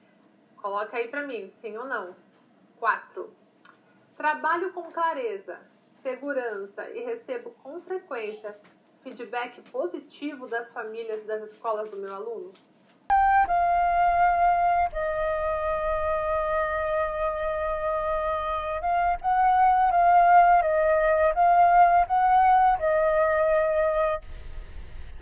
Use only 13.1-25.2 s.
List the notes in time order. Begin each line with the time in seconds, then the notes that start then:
13.10 G5
13.47 F5
14.92 D#5
18.81 F5
19.21 F#5
19.91 F5
20.62 D#5
21.34 F5
22.06 F#5
22.79 D#5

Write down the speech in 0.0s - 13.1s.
Coloca aí para mim, sim ou não. 4. Trabalho com clareza, segurança e recebo com frequência feedback positivo das famílias das escolas do meu aluno?